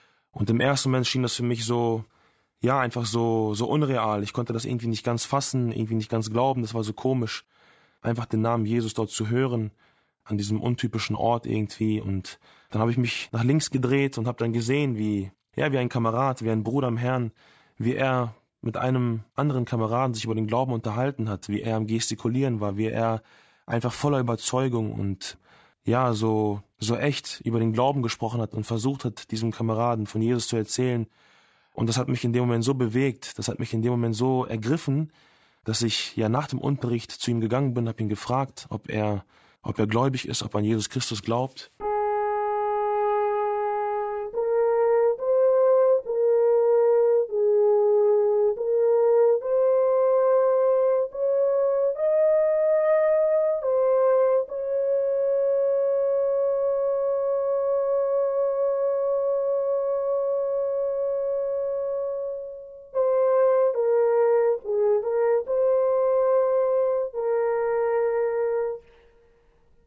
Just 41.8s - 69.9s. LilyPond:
\new Staff \with { instrumentName = "horn" } { \time 4/4 \tempo 4 = 71 gis'2. ais'4 | c''4 ais'4. gis'4. | ais'4 c''2 cis''4 | dis''2 c''4 cis''4~ |
cis''1~ | cis''1~ | cis''4 c''4 ais'4 gis'8 ais'8 | c''2 ais'2 | }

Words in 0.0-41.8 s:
Und im ersten Moment schien das für mich so, ja, einfach so, so unreal. Ich konnte das irgendwie nicht ganz fassen, irgendwie nicht ganz glauben. Das war so komisch, einfach den Namen Jesus dort zu hören, an diesem untypischen Ort irgendwie. Und dann habe ich mich nach links gedreht und habe dann gesehen, wie, ja, wie ein Kamerad, wie ein Bruder im Herrn, wie er mit einem anderen Kameraden sich über den Glauben unterhalten hat, wie er am Gestikulieren war, wie er einfach voller Überzeugung und ja, so, so echt über den Glauben gesprochen hat und versucht hat, diesem Kameraden von Jesus zu erzählen. Und das hat mich in dem Moment so bewegt, das hat mich in dem Moment so ergriffen, dass ich ja nach dem Unterricht zu ihm gegangen bin, habe ihn gefragt, ob er, ob er gläubig ist, ob er an Jesus Christus glaubt.